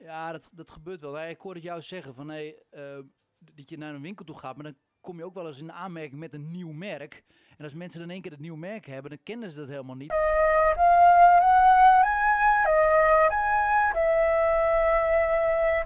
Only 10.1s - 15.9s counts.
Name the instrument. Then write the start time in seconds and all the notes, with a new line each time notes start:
flute
10.10 D#5
10.76 F5
11.40 F#5
12.02 G#5
12.65 D#5
13.29 G#5
13.93 E5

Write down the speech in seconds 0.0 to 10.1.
Ja, dat, dat gebeurt wel. Ik hoorde jou zeggen van, hey, eh, dat je naar een winkel toe gaat, maar dan kom je ook wel eens in aanmerking met een nieuw merk. En als mensen dan één keer het nieuw merk hebben, dan kennen ze dat helemaal niet.